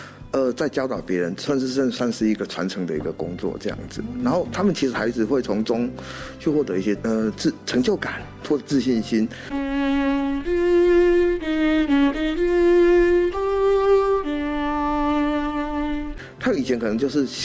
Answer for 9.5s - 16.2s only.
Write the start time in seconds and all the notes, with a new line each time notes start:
9.50 C#4
10.45 F4
11.40 D#4
11.87 C#4
12.14 D#4
12.36 F4
13.32 G4
14.24 D4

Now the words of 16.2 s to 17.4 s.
他以前可能就是